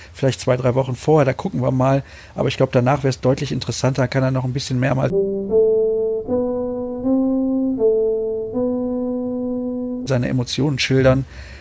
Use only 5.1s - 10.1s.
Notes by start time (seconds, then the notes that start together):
5.10 G3
5.49 A3
6.28 B3
7.03 C4
7.78 A3
8.53 B3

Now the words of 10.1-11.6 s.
seine Emotionen schildern